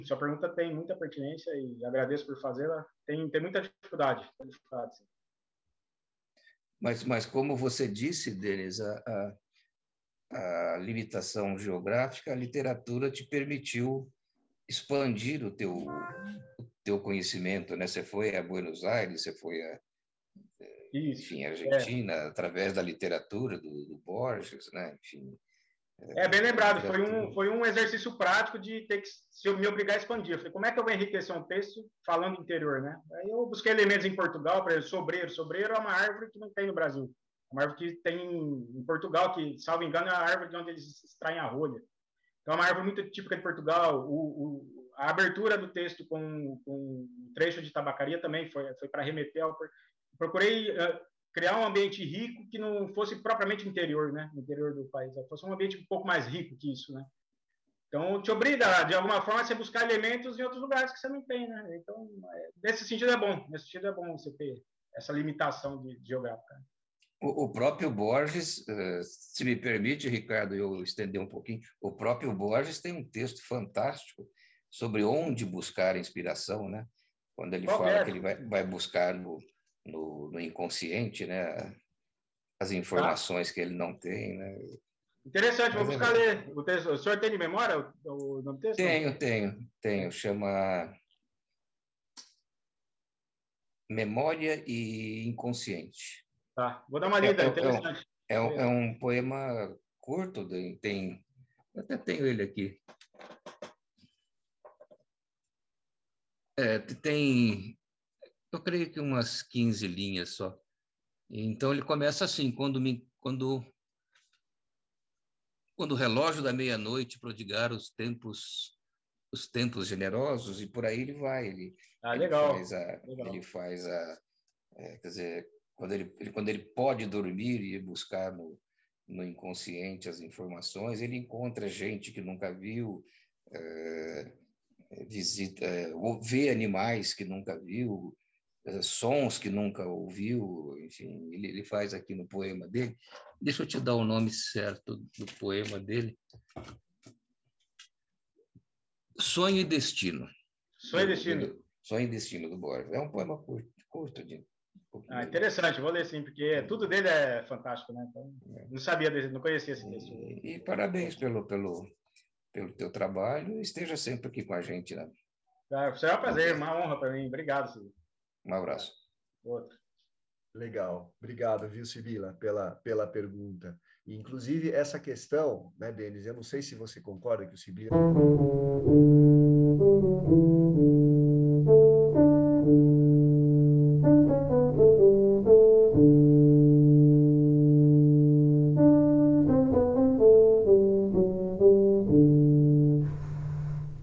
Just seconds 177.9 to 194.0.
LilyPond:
\new Staff \with { instrumentName = "tuba" } { \time 4/4 \tempo 4 = 127 e8 d8 cis4 d2 | g8 fis8 e4 d2 | a4 d'4 d2~ | d4 d'8 cis'8 b8 a8 g4 |
a4 d2.~ | d2. d'4~ | d'8 c'8 b8 c'8 a4 g4 | fis4 g4 d2 | }